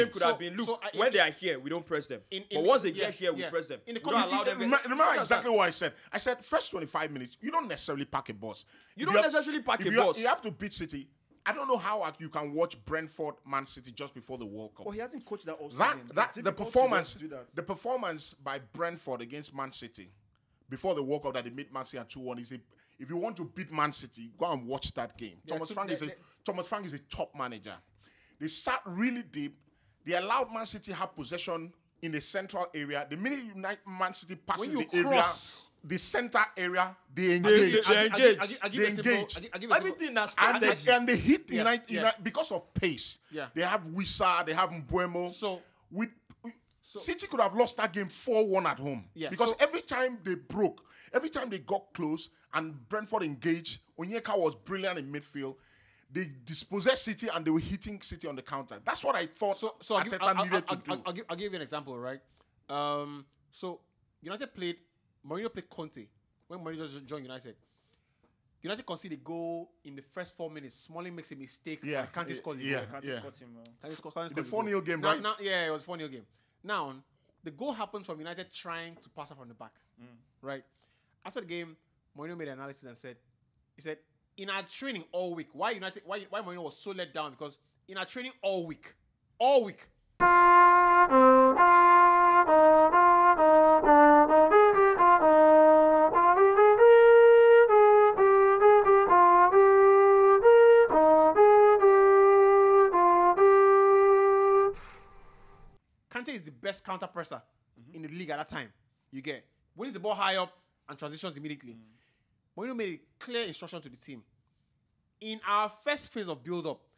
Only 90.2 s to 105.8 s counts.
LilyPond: \new Staff \with { instrumentName = "trombone" } { \time 4/4 \tempo 4 = 132 f'2 c'4 f'4~ | f'4 dis'4 f'4 dis'4 | d'4 dis'8 gis'8 g'8 f'8 dis'4~ | dis'4 f'8 g'8 gis'8 ais'4.~ |
ais'8 gis'4 g'4 gis'8 g'8 f'8~ | f'8 g'2 ais'4 dis'8~ | dis'8 gis'4 g'2~ g'8 | f'4 g'2. | }